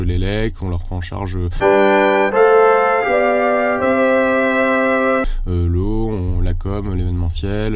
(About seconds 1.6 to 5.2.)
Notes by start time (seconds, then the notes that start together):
1.60 G3 D4 B4 G5
2.31 A3 A4 C5 F5
3.02 B3 G4
3.10 D5
3.79 C4 C5 E5